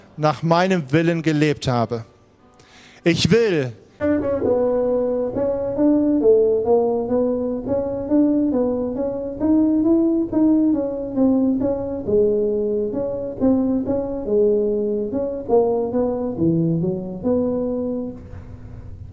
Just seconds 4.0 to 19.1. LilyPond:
\new Staff \with { instrumentName = "tuba" } { \time 4/4 \tempo 4 = 136 d'8 cis'8 b2 cis'4 | d'4 a4 ais4 b4~ | b16 cis'4 d'4 b4 cis'8.~ | cis'16 dis'4 e'4 dis'4 cis'8.~ |
cis'16 c'4 cis'4 gis4.~ gis16~ | gis16 cis'4 c'4 cis'4 gis8.~ | gis4~ gis16 cis'8. ais4 b4 | e4 fis4 b2 | }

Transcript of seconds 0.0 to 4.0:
nach meinem Willen gelebt habe. Ich will,